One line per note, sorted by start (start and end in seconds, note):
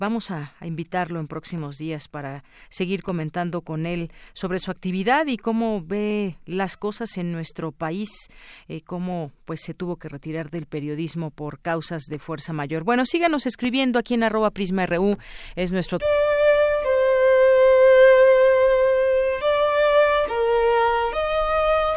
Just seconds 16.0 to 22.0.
16.00 16.84 D5
16.84 19.41 C5
19.41 20.26 D5
20.28 21.12 A#4
21.12 21.97 D#5